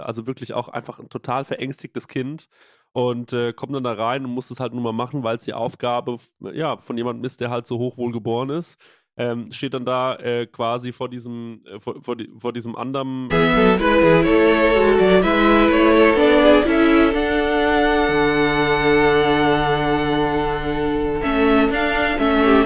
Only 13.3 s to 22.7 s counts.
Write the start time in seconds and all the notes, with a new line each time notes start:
13.30 E3 B3 G#4 E5
13.55 F#3 A4
13.78 G#3 E4 B4
14.02 E3 G#4
14.23 A3 A4 C#5
14.73 G#3 F#4
14.98 F#3 D5
15.21 G#3 E4 B4 E5
15.68 A3 C#5
15.94 A4
16.14 B3 D4 D5
16.42 G#4
16.64 C#4 E4 A4
16.70 E5
17.13 D4 F#5
18.09 D3
21.21 A3 C#4 E5
21.68 D4 F5
22.18 A3 C#4 E5
22.44 G4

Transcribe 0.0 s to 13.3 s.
Also wirklich auch einfach ein total verängstigtes Kind und äh, kommt dann da rein und muss es halt nur mal machen, weil es die Aufgabe ja von jemandem ist, der halt so hochwohl geboren ist. Ähm, steht dann da äh, quasi vor diesem äh, vor, vor, die, vor diesem anderen